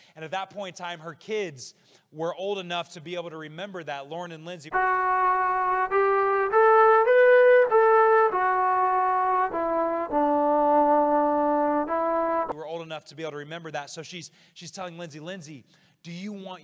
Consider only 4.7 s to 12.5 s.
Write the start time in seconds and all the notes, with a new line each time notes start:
4.72 F#4
5.90 G4
6.51 A4
7.06 B4
7.70 A4
8.31 F#4
9.51 E4
10.10 D4
11.87 E4